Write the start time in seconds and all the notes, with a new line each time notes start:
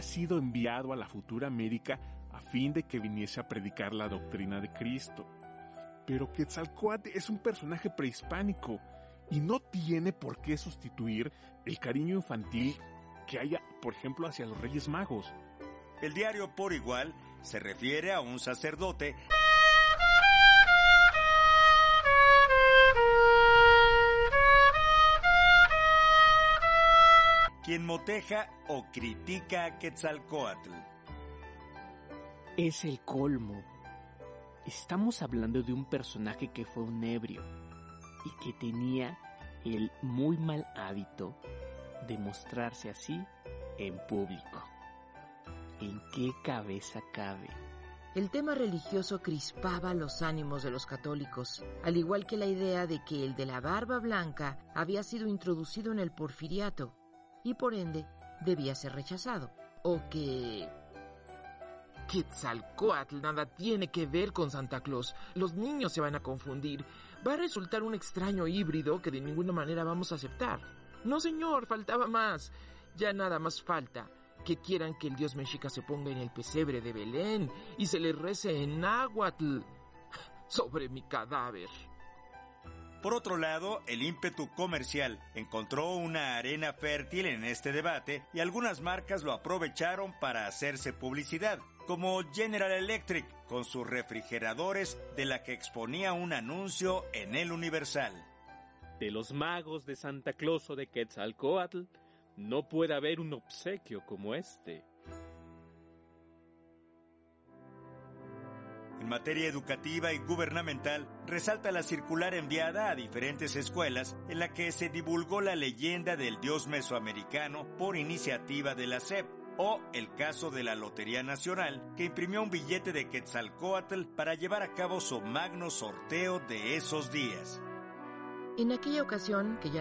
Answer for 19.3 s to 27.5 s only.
19.30 D#5
19.99 F5
20.21 G5
20.66 F5
21.13 D#5
22.03 C#5
22.48 C5
22.94 A#4
24.31 C#5
24.72 D#5
25.22 F5
25.69 D#5
26.60 E5